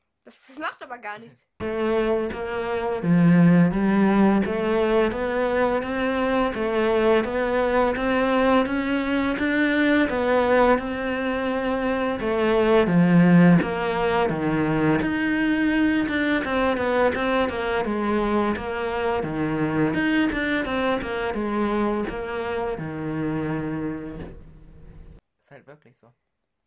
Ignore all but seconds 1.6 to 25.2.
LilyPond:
\new Staff \with { instrumentName = "cello" } { \time 4/4 \tempo 4 = 85 a4 ais4 f4 g4 | a4 b4 c'4 a4 | b4 c'4 cis'4 d'4 | b4 c'2 a4 |
f4 ais4 dis4 dis'4~ | dis'8 d'8 c'8 b8 c'8 ais8 gis4 | ais4 dis4 dis'8 d'8 c'8 ais8 | gis4 ais4 dis2 | }